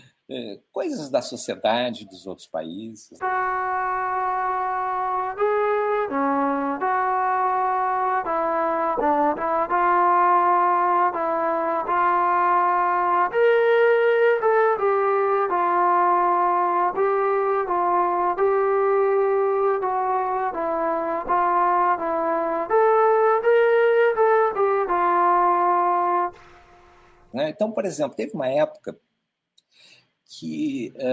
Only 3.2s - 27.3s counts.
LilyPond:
\new Staff \with { instrumentName = "trombone" } { \time 4/4 \tempo 4 = 83 fis'2. gis'4 | cis'4 fis'2 e'4 | d'8 e'8 f'2 e'4 | f'2 ais'4. a'8 |
g'4 f'2 g'4 | f'4 g'2 fis'4 | e'4 f'4 e'4 a'4 | ais'4 a'8 g'8 f'2 | }